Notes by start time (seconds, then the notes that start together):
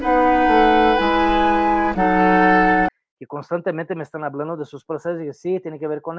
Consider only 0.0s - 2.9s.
0.00 B3 D#4 B4 F#5
0.47 A3
0.97 G#3 E4 G#5
1.95 F#3 D#4 A4 F#5